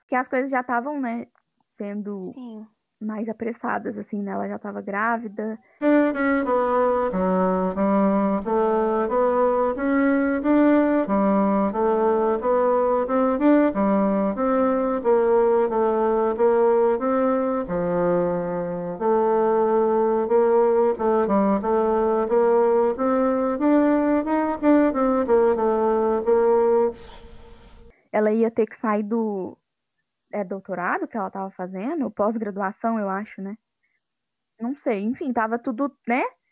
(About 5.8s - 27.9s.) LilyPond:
\new Staff \with { instrumentName = "bassoon" } { \time 4/4 \tempo 4 = 91 d'8 cis'8 b4 fis4 g4 | a4 b4 cis'4 d'4 | g4 a4 b4 c'8 d'8 | g4 c'4 ais4 a4 |
ais4 c'4 f2 | a2 ais4 a8 g8 | a4 ais4 c'4 d'4 | dis'8 d'8 c'8 ais8 a4 ais4 | }